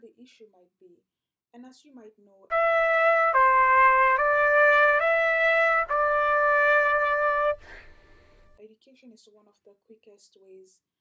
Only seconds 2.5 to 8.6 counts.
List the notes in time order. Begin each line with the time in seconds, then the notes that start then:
2.50 E5
3.33 C5
4.17 D5
5.00 E5
5.89 D5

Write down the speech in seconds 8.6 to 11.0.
education is one of the quickest ways